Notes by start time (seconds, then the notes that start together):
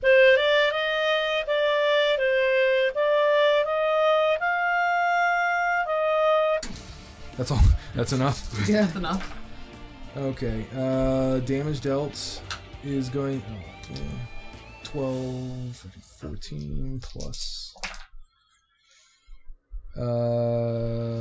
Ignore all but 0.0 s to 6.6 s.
0.02 C5
0.37 D5
0.72 D#5
1.46 D5
2.18 C5
2.94 D5
3.65 D#5
4.39 F5
5.85 D#5